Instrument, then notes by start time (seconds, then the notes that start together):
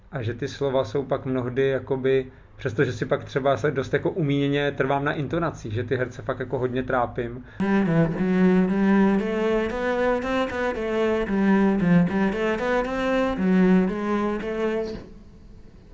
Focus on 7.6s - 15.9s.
cello
7.60 G3
7.86 E3
8.19 F#3
8.68 G3
9.19 A3
9.70 B3
10.22 C4
10.50 B3
10.74 A3
11.27 G3
11.80 F3
12.09 G3
12.33 A3
12.58 B3
12.84 C4
13.37 F#3
13.88 G#3
14.41 A3